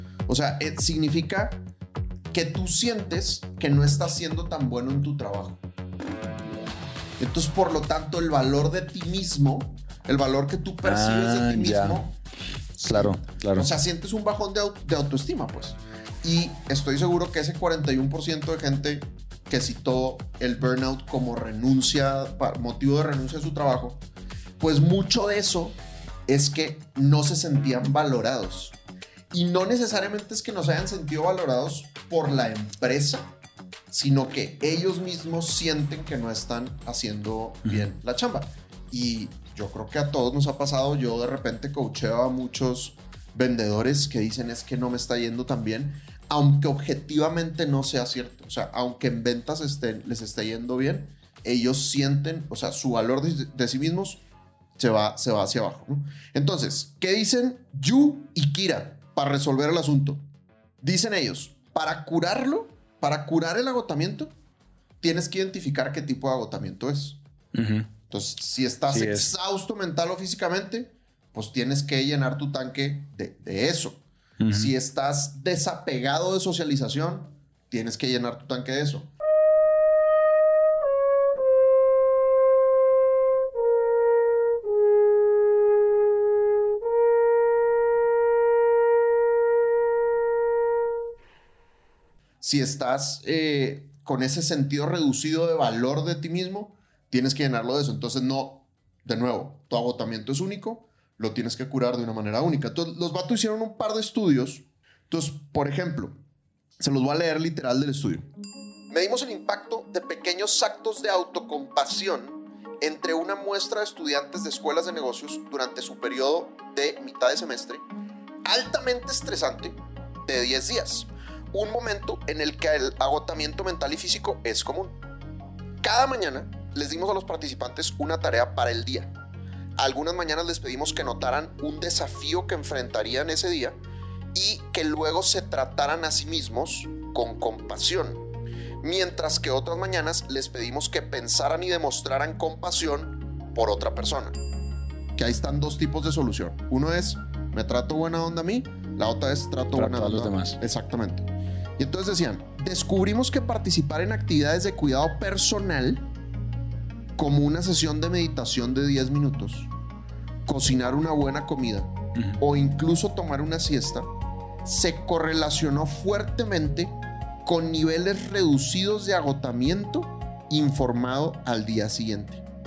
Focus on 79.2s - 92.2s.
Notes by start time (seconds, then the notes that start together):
79.20 D#5
80.82 C#5
81.36 C5
83.54 A#4
84.63 G#4
86.81 A#4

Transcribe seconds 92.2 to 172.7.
Si estás eh, con ese sentido reducido de valor de ti mismo, tienes que llenarlo de eso. Entonces, no, de nuevo, tu agotamiento es único, lo tienes que curar de una manera única. Entonces, los vatos hicieron un par de estudios. Entonces, por ejemplo, se los voy a leer literal del estudio. Medimos el impacto de pequeños actos de autocompasión entre una muestra de estudiantes de escuelas de negocios durante su periodo de mitad de semestre, altamente estresante, de 10 días. Un momento en el que el agotamiento mental y físico es común. Cada mañana les dimos a los participantes una tarea para el día. Algunas mañanas les pedimos que notaran un desafío que enfrentarían ese día y que luego se trataran a sí mismos con compasión. Mientras que otras mañanas les pedimos que pensaran y demostraran compasión por otra persona. Que ahí están dos tipos de solución. Uno es, me trato buena onda a mí. La otra es, trato, Trato buena a onda los demás. Exactamente. Y entonces decían, descubrimos que participar en actividades de cuidado personal, como una sesión de meditación de 10 minutos, cocinar una buena comida o incluso tomar una siesta, se correlacionó fuertemente con niveles reducidos de agotamiento informado al día siguiente.